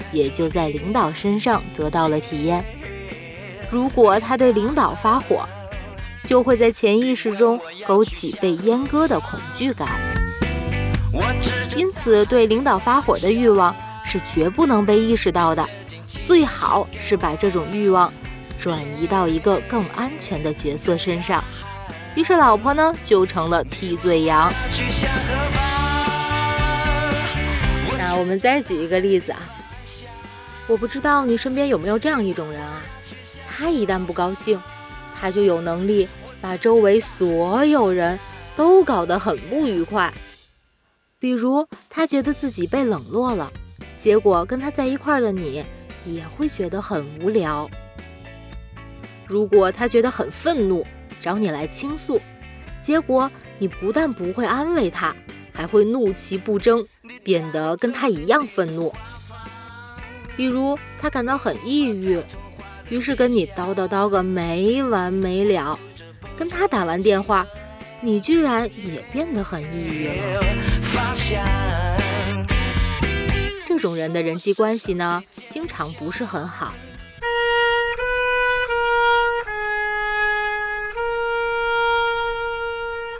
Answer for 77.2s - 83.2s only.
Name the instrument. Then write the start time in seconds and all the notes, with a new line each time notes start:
oboe
77.21 A#4
77.97 B4
78.68 A#4
79.45 G#4
80.95 A#4